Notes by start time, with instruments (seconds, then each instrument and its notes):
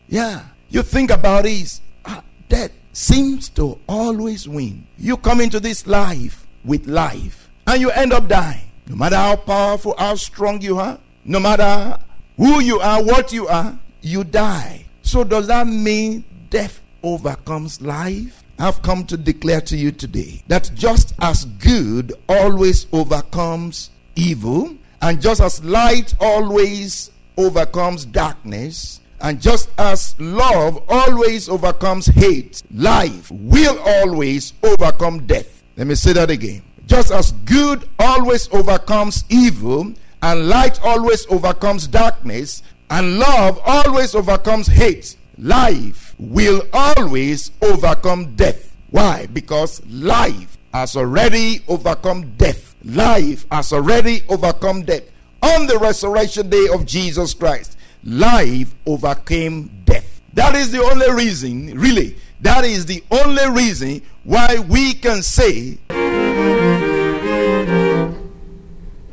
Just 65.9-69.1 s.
65.90 cello A#3, viola C#4, violin F4 A#4
66.13 cello G#3, viola C4
66.35 cello G3, viola A#3, violin D#4
66.58 cello F3, violin F4
66.79 cello D#3, viola D#4, violin G4
67.20 cello G#3, violin G#4 C5
67.45 cello G3
67.65 cello F3, viola C#4, violin G4 A#4
67.91 cello E3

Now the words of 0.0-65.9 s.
Yeah. You think about this. Ah, death seems to always win. You come into this life with life and you end up dying. No matter how powerful, how strong you are, no matter who you are, what you are, you die. So, does that mean death overcomes life? I've come to declare to you today that just as good always overcomes evil, and just as light always overcomes darkness, and just as love always overcomes hate, life will always overcome death. Let me say that again. Just as good always overcomes evil, and light always overcomes darkness, and love always overcomes hate, life will always overcome death. Why? Because life has already overcome death. Life has already overcome death. On the resurrection day of Jesus Christ, life overcame death. That is the only reason, really, that is the only reason why we can say